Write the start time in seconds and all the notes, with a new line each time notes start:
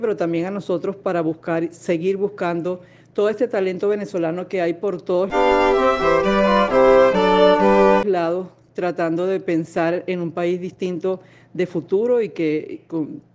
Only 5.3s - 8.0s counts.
5.30 B3 D4 G4 F5
5.73 C4 E5
5.99 E3 G4 C5
6.23 G3 B4 D5
6.46 F4
6.67 C3 E4 G4 C5
7.12 F#3 D4 A4 D5
7.59 G3 G4 B4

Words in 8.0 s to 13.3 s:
lados, tratando de pensar en un país distinto de futuro y que con